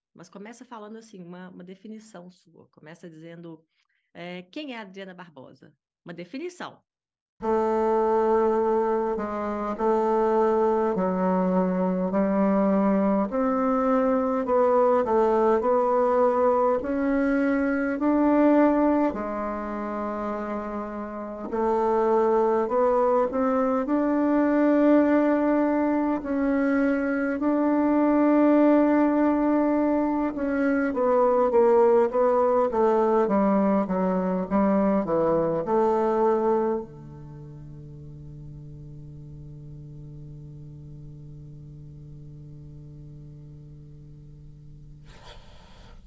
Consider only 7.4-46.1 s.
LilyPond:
\new Staff \with { instrumentName = "bassoon" } { \time 4/4 \tempo 4 = 51 a4. gis8 a4 fis4 | g4 c'4 b8 a8 b4 | cis'4 d'4 gis2 | a4 b8 c'8 d'2 |
cis'4 d'2~ d'8 cis'8 | b8 ais8 b8 a8 g8 fis8 g8 e8 | a4 d2.~ | d1 | }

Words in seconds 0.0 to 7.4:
mas começa falando assim, uma, uma definição sua. Começa dizendo é, quem é a Adriana Barbosa? Uma definição.